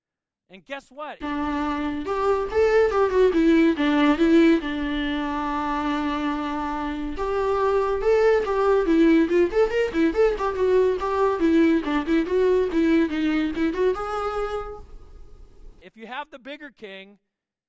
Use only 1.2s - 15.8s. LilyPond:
\new Staff \with { instrumentName = "viola" } { \time 4/4 \tempo 4 = 141 d'2 g'4 a'4 | g'8 fis'8 e'4 d'4 e'4 | d'1~ | d'2 g'2 |
a'4 g'4 e'4 f'8 a'8 | ais'8 e'8 a'8 g'8 fis'4 g'4 | e'4 d'8 e'8 fis'4 e'4 | dis'4 e'8 fis'8 gis'2 | }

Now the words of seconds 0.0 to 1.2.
And guess what?